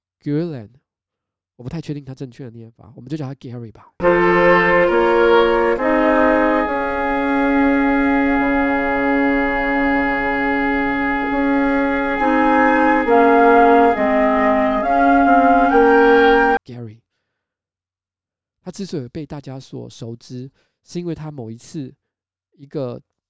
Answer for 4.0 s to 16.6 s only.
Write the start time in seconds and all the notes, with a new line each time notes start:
4.00 F3 F4 A4 C5
4.87 A#3 A#4 C#5
5.76 C4 D#4 G#4 D#5
6.66 C#4 F5
8.39 C#3
11.30 C#4
12.16 C4 D#4 G#5
13.05 A#3 C#4 F5
13.94 G#3 C4 D#5
14.82 C#4 F5
15.25 C4
15.69 A#3 A#4 G5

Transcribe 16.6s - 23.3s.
Gary，他之所以被大家所熟知，是因为他某一次。一个，